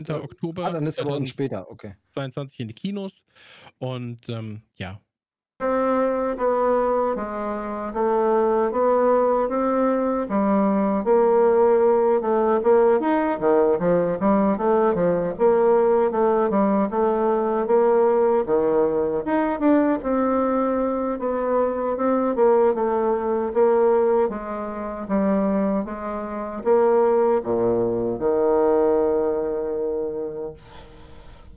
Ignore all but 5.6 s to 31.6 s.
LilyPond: \new Staff \with { instrumentName = "bassoon" } { \time 4/4 \tempo 4 = 77 c'4 b4 gis4 a4 | b4 c'4 g4 ais4~ | ais8 a8 ais8 dis'8 dis8 f8 g8 a8 | f8 ais4 a8 g8 a4 ais8~ |
ais8 dis4 dis'8 d'8 c'4. | b4 c'8 ais8 a4 ais4 | gis4 g4 gis4 ais4 | ais,4 dis2. | }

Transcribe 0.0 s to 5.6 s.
Ja. Oktober Ah, dann ist aber 2022 später, okay. in die Kinos. Und ähm, ja,